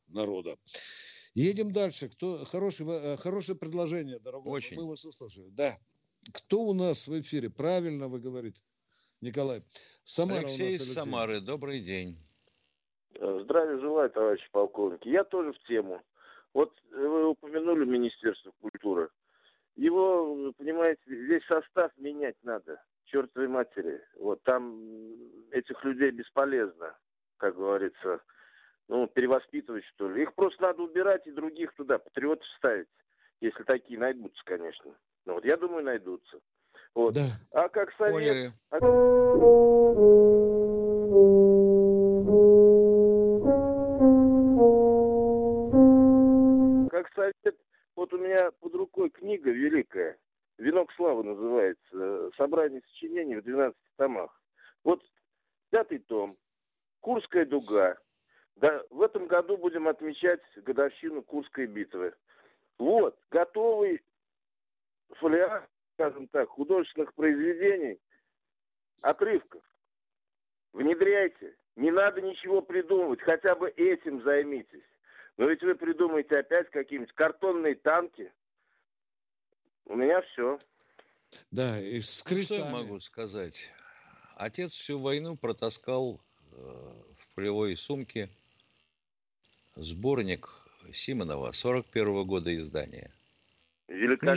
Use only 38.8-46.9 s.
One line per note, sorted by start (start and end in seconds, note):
38.81 39.39 B3
39.39 39.94 A#3
39.94 41.10 G#3
41.10 42.25 G3
42.26 43.42 G#3
43.44 43.99 C#4
43.99 44.56 C4
44.56 45.71 A#3
45.72 46.87 C4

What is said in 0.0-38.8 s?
народа. Едем дальше. Кто хорошее, э, хорошее предложение, дорогой. Очень. Мы вас услышали. Да. Кто у нас в эфире? Правильно вы говорите, Николай. Самара Алексей, у нас, Алексей. из Самары. Добрый день. Э, здравия желаю, товарищи полковники. Я тоже в тему. Вот вы упомянули Министерство культуры. Его, понимаете, весь состав менять надо. Чертовой матери. Вот там этих людей бесполезно, как говорится, ну, перевоспитывать, что ли. Их просто надо убирать и других туда, патриотов ставить. Если такие найдутся, конечно. Ну, вот я думаю, найдутся. Вот. Да. А как совет, Поняли. а